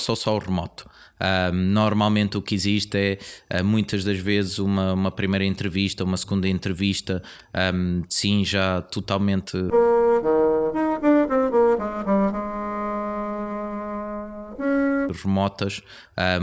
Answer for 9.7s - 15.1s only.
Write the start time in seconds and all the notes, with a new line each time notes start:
9.70 A#3
10.22 D#3
10.73 D#4
11.01 D4
11.28 C4
11.51 A#3
11.78 G#3
12.05 G3
12.31 G#3
14.57 C#4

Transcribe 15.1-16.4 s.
remotas, uh,